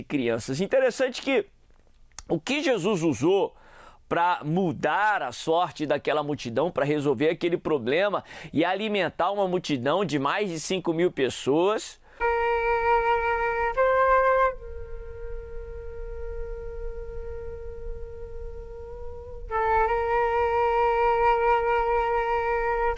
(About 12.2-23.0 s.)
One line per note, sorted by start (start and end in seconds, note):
12.20 13.73 A#4
13.76 14.52 C5
14.52 19.50 A#4
19.50 19.87 A4
19.87 22.95 A#4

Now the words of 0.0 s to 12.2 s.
e crianças. Interessante que o que Jesus usou para mudar a sorte daquela multidão, para resolver aquele problema e alimentar uma multidão de mais de 5 mil pessoas,